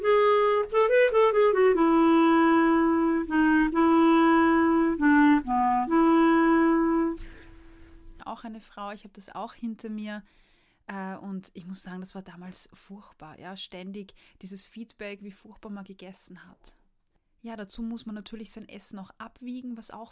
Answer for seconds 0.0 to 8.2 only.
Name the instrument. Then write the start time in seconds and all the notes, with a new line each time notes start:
clarinet
0.00 G#4
0.71 A4
0.89 B4
1.11 A4
1.32 G#4
1.53 F#4
1.74 E4
3.26 D#4
3.71 E4
4.97 D4
5.44 B3
5.87 E4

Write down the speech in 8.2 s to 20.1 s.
auch eine Frau, ich habe das auch hinter mir. Äh, und ich muss sagen, das war damals furchtbar. Ja, ständig dieses Feedback, wie furchtbar man gegessen hat. Ja, dazu muss man natürlich sein Essen auch abwiegen, was auch